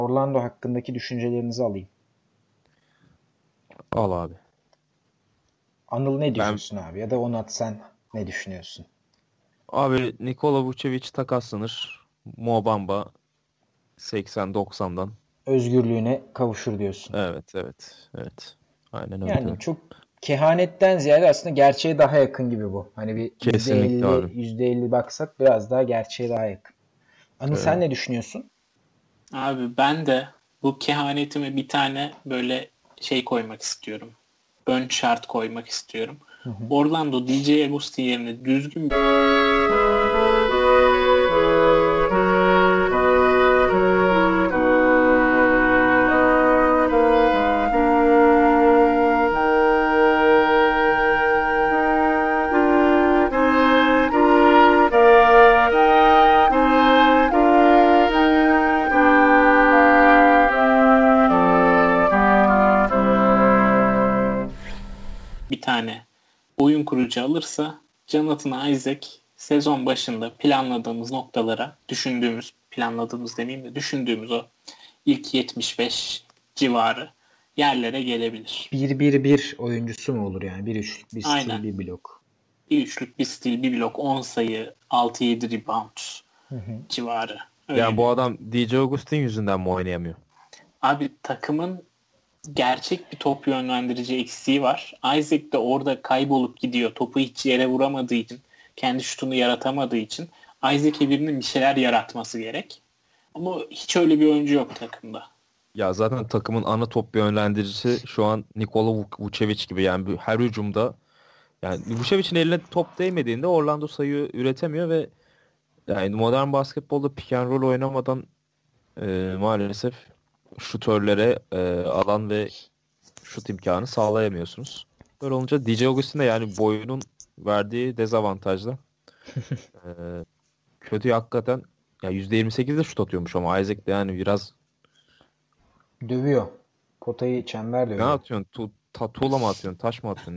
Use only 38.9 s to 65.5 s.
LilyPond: <<
  \new Staff \with { instrumentName = "flute" } { \time 4/4 \tempo 4 = 75 e''2 dis''8 cis''4.~ | cis''4 dis''4 cis''4 b'4~ | b'4 dis''4 f''2~ | f''4 g''2.~ |
g''2 gis''4 ais''4 | f''4 g''4 gis''4 f''4 | g''2 f''4 e''4 | d''2 c''2 | }
  \new Staff \with { instrumentName = "oboe" } { \time 4/4 cis''4 b'2. | ais'4 b'4 ais'4 fis'4~ | fis'2 b'4 ais'4~ | ais'1~ |
ais'2 c''4 ais'4 | d''4 dis''4 c''4 ais'4~ | ais'4 g'2. | a'4 g'8 f'8 e'2 | }
  \new Staff \with { instrumentName = "clarinet" } { \time 4/4 gis'2 fis'4 gis'4 | fis'2~ fis'8 e'8 dis'4~ | dis'2. d'4~ | d'4 dis'2.~ |
dis'4 f'4 dis'4 f'4 | ais'2 dis'4 f'4 | dis'4 d'2 c'4~ | c'4 b4 g2 | }
  \new Staff \with { instrumentName = "bassoon" } { \time 4/4 cis'4 gis8 a8 b4 e4 | fis4 b,4 fis4 b,4~ | b,4 b4 ais8 gis8 ais4~ | ais4 dis2. |
dis'4 d'4 c'4 d'4 | ais4 dis'4 c'4 d'4 | dis'4 b2 c'4 | f4 g4 c2 | }
>>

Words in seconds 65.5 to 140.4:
bir tane oyun kurucu alırsa Jonathan Isaac sezon başında planladığımız noktalara düşündüğümüz planladığımız demeyeyim de düşündüğümüz o ilk 75 civarı yerlere gelebilir. 1-1-1 oyuncusu mu olur yani? Bir üçlük, bir stil, Aynen. bir blok. Bir üçlük, bir stil, bir blok, 10 sayı, 6-7 rebound hı hı. civarı. Öyle yani bu adam DJ Augustin yüzünden mi oynayamıyor? Abi takımın gerçek bir top yönlendirici eksiği var. Isaac de orada kaybolup gidiyor. Topu hiç yere vuramadığı için, kendi şutunu yaratamadığı için Isaac'e birinin bir şeyler yaratması gerek. Ama hiç öyle bir oyuncu yok takımda. Ya zaten takımın ana top yönlendiricisi şu an Nikola Vucevic gibi yani her hücumda yani Vucevic'in eline top değmediğinde Orlando sayı üretemiyor ve yani modern basketbolda pick and roll oynamadan e, maalesef şutörlere e, alan ve şut imkanı sağlayamıyorsunuz. Böyle olunca DJ Augustin de yani boyunun verdiği dezavantajla e, kötü hakikaten ya %28 de şut atıyormuş ama Isaac de yani biraz Dövüyor. Potayı çember dövüyor. Ne atıyorsun? Tu, ta, tuğla mı atıyorsun? Taş mı atıyorsun?